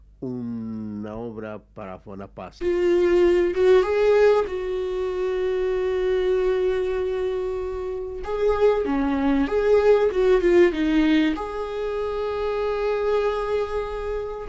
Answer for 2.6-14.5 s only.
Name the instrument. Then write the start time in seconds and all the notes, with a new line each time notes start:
viola
2.61 F4
3.54 F#4
3.82 G#4
4.47 F#4
8.24 G#4
8.85 C#4
9.47 G#4
10.11 F#4
10.41 F4
10.72 D#4
11.35 G#4